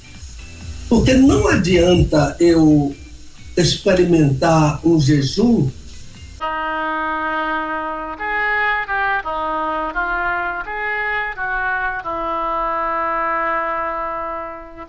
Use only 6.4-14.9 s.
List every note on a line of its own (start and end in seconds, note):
6.40 8.16 D#4
8.18 8.87 G#4
8.87 9.22 G4
9.24 9.93 D#4
9.93 10.64 F4
10.65 11.36 G#4
11.36 12.03 F#4
12.03 14.85 E4